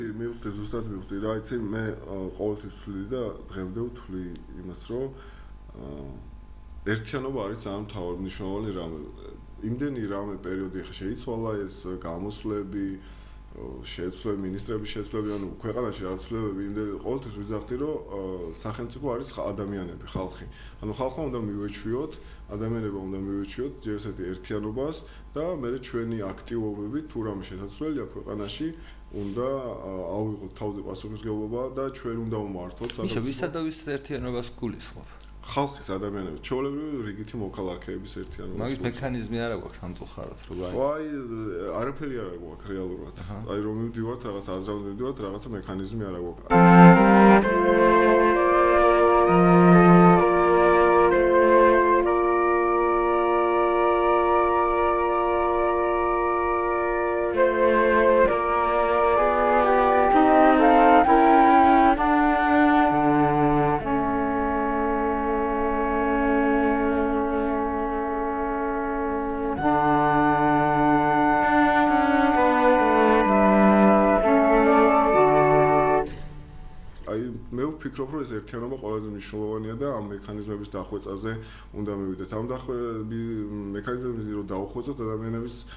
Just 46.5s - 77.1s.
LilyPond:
<<
  \new Staff \with { instrumentName = "flute" } { \time 4/4 \tempo 4 = 65 f''4 c''4 d''4 dis''4 | d''4 c''4 d''2~ | d''2.~ d''8. c''16~ | c''8. d''2 dis''8 f''8 g''16~ |
g''8. fis''2 e''4~ e''16~ | e''1~ | e''4 fis''2.~ | fis''4 e''4. d''4. | }
  \new Staff \with { instrumentName = "flute" } { \time 4/4 a'8 ais'8 c''4. ais'4 a'8 | ais'4 c''4 ais'2~ | ais'2.~ ais'8. c''16~ | c''8. ais'4 gis'8 g'4 a'8 ais'16~ |
ais'16 a'2.~ a'8.~ | a'1~ | a'1 | b'2 a'2 | }
  \new Staff \with { instrumentName = "saxophone" } { \time 4/4 c'4 f'2.~ | f'1~ | f'1~ | f'2~ f'8. dis'4 e'16~ |
e'8. d'2 cis'4~ cis'16~ | cis'1~ | cis'4 d'2.~ | d'2 cis'4 fis'4 | }
  \new Staff \with { instrumentName = "cello" } { \time 4/4 f8 g8 a4 ais4 f4 | ais4 a4 ais2~ | ais2.~ ais8. a16~ | a8. ais4 b4 c'4 cis'16~ |
cis'8. d'4 d4 a4~ a16~ | a1~ | a4 d2 d'8 cis'8 | b8 a8 g4 a4 d4 | }
>>